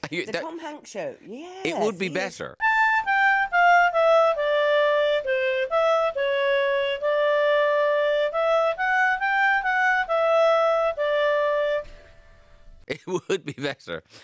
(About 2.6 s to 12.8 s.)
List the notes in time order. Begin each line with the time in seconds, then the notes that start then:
2.60 A5
3.04 G5
3.51 F5
3.92 E5
4.36 D5
5.24 C5
5.69 E5
6.15 C#5
7.01 D5
8.32 E5
8.76 F#5
9.19 G5
9.62 F#5
10.07 E5
10.96 D5